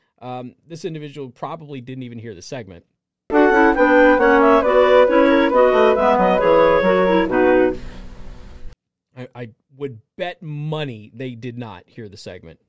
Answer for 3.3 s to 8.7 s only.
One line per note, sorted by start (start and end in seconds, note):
3.30 3.50 D4
3.30 3.53 F#4
3.30 3.74 A4
3.30 3.74 F#5
3.50 3.72 C#4
3.50 3.75 E4
3.74 4.17 B3
3.74 4.18 D4
3.74 4.19 B4
3.74 4.18 G5
4.17 4.62 A#3
4.17 4.62 C#4
4.17 4.61 C#5
4.17 4.40 F#5
4.40 4.62 E5
4.61 5.07 B3
4.61 5.07 F#4
4.61 5.27 B4
4.61 5.07 D5
5.07 5.51 C#4
5.07 5.51 E4
5.07 5.51 C#5
5.29 5.48 A#4
5.48 5.72 B3
5.48 5.96 F#4
5.48 6.81 B4
5.48 5.95 D#5
5.72 5.94 A3
5.95 6.17 G#3
5.95 6.38 B3
5.95 6.17 E5
6.17 6.39 F#3
6.17 6.39 D#5
6.38 6.81 E3
6.38 6.82 G#4
6.38 7.27 C#5
6.81 7.25 F#3
6.81 7.07 F#4
6.81 7.27 A#4
7.07 7.27 E4
7.27 7.72 B2
7.27 7.71 D#4
7.27 7.73 F#4
7.27 7.73 B4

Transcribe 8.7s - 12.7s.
I, I, would bet money they did not hear the segment.